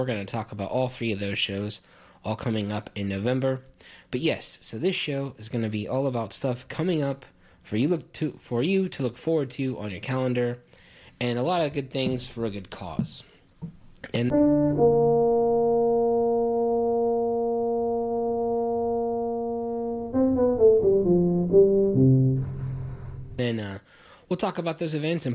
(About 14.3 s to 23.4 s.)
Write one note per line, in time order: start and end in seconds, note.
14.30 14.75 D4
14.77 20.13 A#3
20.13 20.35 C4
20.35 20.58 B3
20.58 20.80 A3
20.82 21.04 G3
21.04 21.49 F3
21.51 21.94 G3
21.94 22.38 C3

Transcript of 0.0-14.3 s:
we're going to talk about all three of those shows all coming up in November. But yes, so this show is going to be all about stuff coming up for you look to for you to look forward to on your calendar, and a lot of good things for a good cause. And